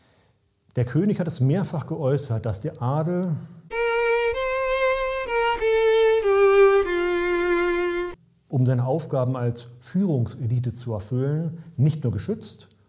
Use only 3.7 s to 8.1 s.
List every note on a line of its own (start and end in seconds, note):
3.70 4.33 A#4
4.33 5.26 C5
5.26 5.57 A#4
5.59 6.22 A4
6.22 6.85 G4
6.85 8.11 F4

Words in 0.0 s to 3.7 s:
Der König hat es mehrfach geäußert, dass der Adel,